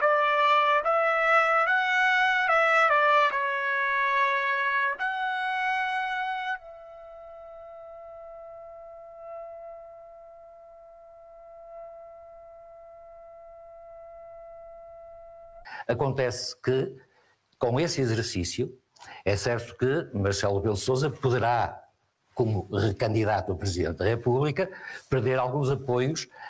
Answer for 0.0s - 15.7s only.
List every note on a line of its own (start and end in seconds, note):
0.00 0.82 D5
0.84 1.66 E5
1.67 2.48 F#5
2.48 2.89 E5
2.89 3.30 D5
3.31 4.95 C#5
4.98 6.58 F#5
6.58 15.62 E5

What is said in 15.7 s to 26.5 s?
Acontece que, com esse exercício, é certo que Marcelo Belo Souza poderá, como recandidato a Presidente da República, perder alguns apoios